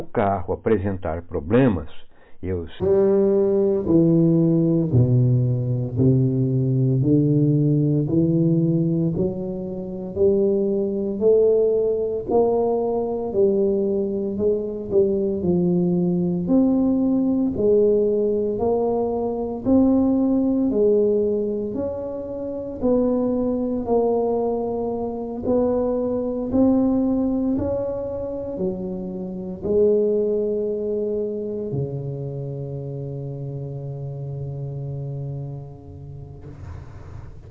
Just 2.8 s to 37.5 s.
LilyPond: \new Staff \with { instrumentName = "tuba" } { \time 4/4 \tempo 4 = 57 g4 e4 b,4 c4 | d4 e4 fis4 g4 | a4 ais4 g4 gis8 g8 | f4 c'4 gis4 ais4 |
c'4 gis4 cis'4 b4 | ais4. b4 c'4 cis'8~ | cis'8 fis4 gis2 cis8~ | cis1 | }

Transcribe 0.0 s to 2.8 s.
carro apresentar problemas, eu